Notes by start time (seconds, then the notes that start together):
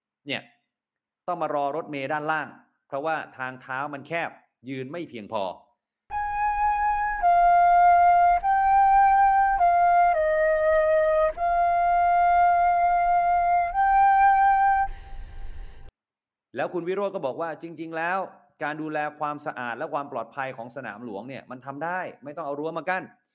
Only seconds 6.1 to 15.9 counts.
6.10 G#5
7.21 F5
8.42 G5
9.58 F5
10.14 D#5
11.36 F5
13.71 G5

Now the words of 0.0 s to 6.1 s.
เนี่ยต้องมารอรถเมย์ด้านล่างเพราะว่าทางเท้ามันแคบยืนไม่เพียงพอ